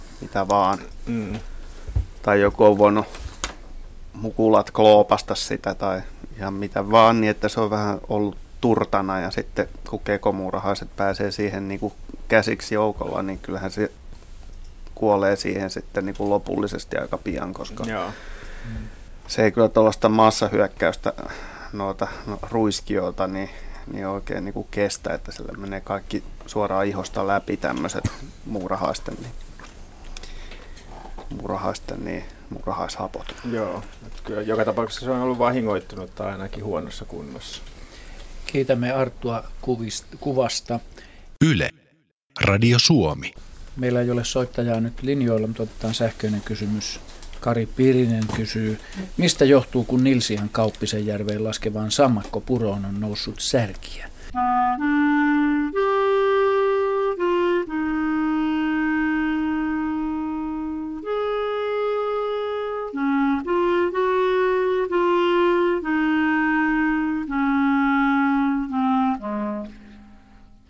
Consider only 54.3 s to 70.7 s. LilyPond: \new Staff \with { instrumentName = "clarinet" } { \time 4/4 \tempo 4 = 125 b4 d'2 g'4~ | g'2 f'4 dis'4~ | dis'1~ | dis'2 gis'2~ |
gis'2 cis'4 f'4 | fis'2 f'2 | dis'2. cis'4~ | cis'2 c'4 gis4 | }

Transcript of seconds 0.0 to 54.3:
mitä vaan. Mm. Tai joku on voinut mukulat kloopasta sitä tai ihan mitä vaan, niin että se on vähän ollut turtana ja sitten kun kekomuurahaiset pääsee siihen niin kuin käsiksi joukolla, niin kyllähän se kuolee siihen sitten niin kuin lopullisesti aika pian, koska Joo. se ei kyllä tuollaista massahyökkäystä noita no, ruiskiota niin, niin oikein niin kuin kestä, että sillä menee kaikki suoraan ihosta läpi tämmöiset muurahaisten, niin, muurahaisten niin, muurahaishapot. Joo, kyllä joka tapauksessa se on ollut vahingoittunut tai ainakin huonossa kunnossa. Kiitämme Arttua kuvista, kuvasta. Yle. Radio Suomi. Meillä ei ole soittajaa nyt linjoilla, mutta otetaan sähköinen kysymys. Kari Pirinen kysyy, mistä johtuu, kun Nilsian Kauppisen järveen laskevaan sammakko puroon on noussut särkiä?